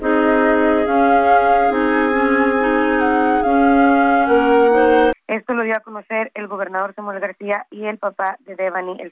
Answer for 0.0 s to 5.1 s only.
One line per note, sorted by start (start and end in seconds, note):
0.00 0.86 C4
0.00 0.85 D#4
0.00 4.27 G#4
0.00 0.85 D#5
0.85 1.69 C#4
0.85 1.71 F5
1.69 3.41 C4
1.69 2.12 D#4
1.69 2.99 G#5
2.12 2.54 C#4
2.60 3.44 D#4
2.99 3.42 F#5
3.42 4.69 C#4
3.42 4.28 C#4
3.42 4.26 F5
4.26 5.13 A#3
4.26 4.70 A#4
4.26 5.11 F#5
4.69 5.12 D#4
4.69 5.13 C5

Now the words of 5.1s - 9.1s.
Esto lo dio a conocer el gobernador Samuel García y el papá de Devani, el